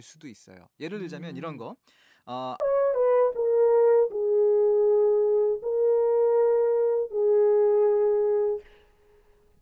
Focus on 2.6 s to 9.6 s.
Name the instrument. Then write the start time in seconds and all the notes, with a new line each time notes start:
horn
2.60 C#5
2.94 B4
3.35 A#4
4.10 G#4
5.62 A#4
7.10 G#4